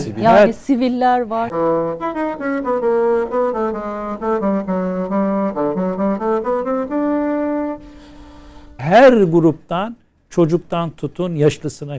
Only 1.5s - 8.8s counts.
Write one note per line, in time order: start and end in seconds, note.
1.50 1.95 E3
1.99 2.14 E4
2.14 2.36 D#4
2.39 2.61 C#4
2.64 2.80 B3
2.80 3.25 A#3
3.30 3.52 B3
3.52 3.72 A3
3.72 4.17 G#3
4.21 4.40 A3
4.40 4.62 G3
4.66 5.09 F#3
5.09 5.54 G3
5.54 5.75 D3
5.75 5.97 F#3
5.97 6.18 G3
6.18 6.40 A3
6.43 6.64 B3
6.64 6.86 C4
6.89 7.78 D4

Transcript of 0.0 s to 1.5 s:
Sivil. yani her- siviller var.